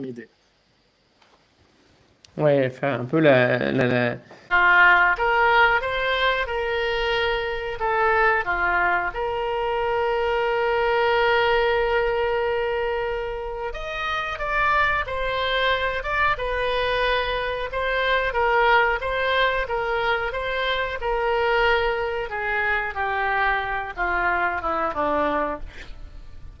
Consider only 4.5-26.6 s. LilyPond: \new Staff \with { instrumentName = "oboe" } { \time 4/4 \tempo 4 = 91 f'4 ais'4 c''4 ais'4~ | ais'4 a'4 f'4 ais'4~ | ais'1~ | ais'2 dis''4 d''4 |
c''4. d''8 b'2 | c''4 ais'4 c''4 ais'4 | c''4 ais'2 gis'4 | g'4. f'4 e'8 d'4 | }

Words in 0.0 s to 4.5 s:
m'aider. Ouais, faire un peu la.